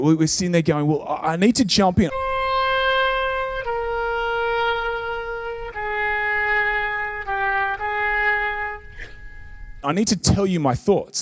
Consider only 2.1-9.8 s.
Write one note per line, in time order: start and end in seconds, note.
2.10 3.65 C5
3.65 5.72 A#4
5.74 7.25 G#4
7.25 7.77 G4
7.79 8.82 G#4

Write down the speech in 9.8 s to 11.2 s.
I need to tell you my thoughts.